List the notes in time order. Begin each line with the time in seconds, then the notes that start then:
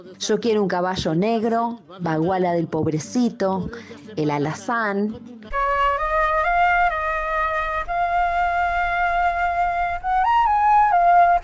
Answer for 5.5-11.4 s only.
5.52 C#5
5.98 D#5
6.44 F5
6.90 D#5
7.87 F5
10.01 F#5
10.24 A#5
10.46 G#5
10.91 F5